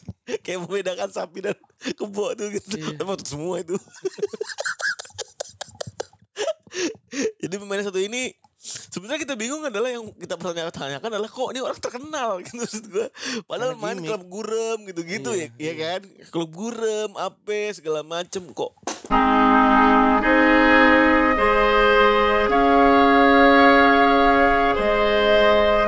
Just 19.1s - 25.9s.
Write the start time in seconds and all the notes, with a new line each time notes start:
19.10 G#3 C4 D#4 G#4
20.20 C4 D#4 G#4 D#5
21.36 G#3 G#4 C5
22.47 C#4 C#5 F5
24.75 G#3 C5 D#5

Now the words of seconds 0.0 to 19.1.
kayak membedakan sapi dan kebo tuh gitu Iya. Tapi otot semua itu jadi pemain satu ini sebenarnya kita bingung adalah yang kita pertanyakan adalah kok ini orang terkenal gitu maksud gue padahal Karena main gimmick. klub gurem gitu-gitu Iya, ya, ya kan klub gurem apa segala macem kok